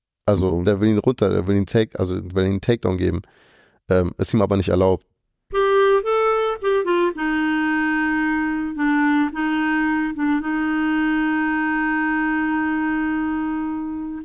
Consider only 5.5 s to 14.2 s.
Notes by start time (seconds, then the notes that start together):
5.52 G4
6.02 A4
6.61 G4
6.84 F4
7.15 D#4
8.75 D4
9.32 D#4
10.14 D4
10.40 D#4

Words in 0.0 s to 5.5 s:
also Mhm. der will ihn runter, der will ihn Take, also will ihn einen Takedown geben. Ähm, ist ihm aber nicht erlaubt.